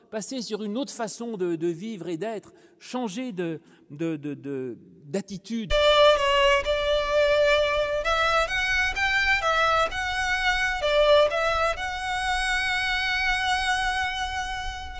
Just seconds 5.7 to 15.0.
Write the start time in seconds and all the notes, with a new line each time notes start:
5.70 D5
6.17 C#5
6.64 D5
8.04 E5
8.47 F#5
8.95 G5
9.41 E5
9.91 F#5
10.81 D5
11.30 E5
11.76 F#5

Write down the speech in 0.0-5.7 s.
passez sur une autre façon de, vivre et d'être, changez d'attitude